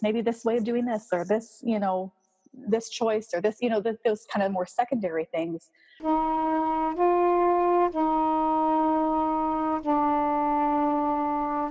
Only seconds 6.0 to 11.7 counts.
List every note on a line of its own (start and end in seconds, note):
6.00 6.94 D#4
6.94 7.89 F4
7.90 9.80 D#4
9.81 11.71 D4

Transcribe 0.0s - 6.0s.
Maybe this way of doing this, or this, you know, this choice, or this, you know, those kind of more secondary things.